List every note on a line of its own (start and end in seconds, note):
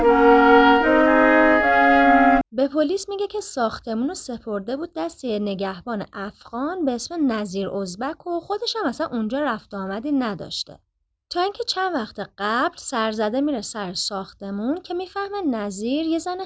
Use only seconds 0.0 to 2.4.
0.00 0.80 A#3
0.00 0.80 C#4
0.00 1.04 A#4
0.00 0.83 F#5
0.80 1.60 C4
0.80 1.60 D#4
0.80 1.62 D#5
1.05 2.41 G#4
1.60 2.40 C#4
1.60 2.01 C#4
1.60 2.41 F5
2.03 2.41 C4